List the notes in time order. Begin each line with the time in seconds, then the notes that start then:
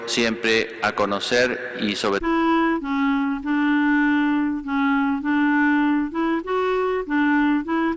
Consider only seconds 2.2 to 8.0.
2.21 E4
2.80 C#4
3.43 D4
4.64 C#4
5.21 D4
6.11 E4
6.44 F#4
7.06 D4
7.64 E4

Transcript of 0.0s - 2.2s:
siempre a conocer y sobre